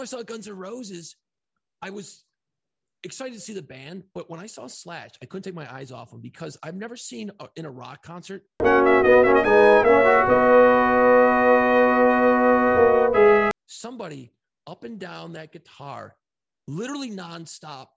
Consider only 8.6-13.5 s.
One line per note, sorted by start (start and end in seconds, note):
8.60 9.02 A#3
8.60 9.04 C#4
8.60 9.42 F#4
8.60 8.84 F#5
8.84 9.03 E5
9.03 9.24 B3
9.03 9.25 B3
9.03 9.23 D#5
9.23 9.44 A#3
9.23 9.44 C#4
9.23 9.33 E5
9.34 9.43 D#5
9.43 9.82 G#3
9.43 9.85 D#4
9.43 9.84 B4
9.43 9.84 G#5
9.82 10.23 A#3
9.82 10.04 C#4
9.82 10.25 C#5
9.82 10.25 E5
10.04 13.12 F#4
10.25 12.74 B3
10.25 13.51 B4
10.25 13.12 D#5
12.75 13.14 A#3
13.12 13.51 G#3
13.12 13.51 G#4
13.12 13.51 E5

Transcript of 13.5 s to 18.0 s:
somebody up and down that guitar literally nonstop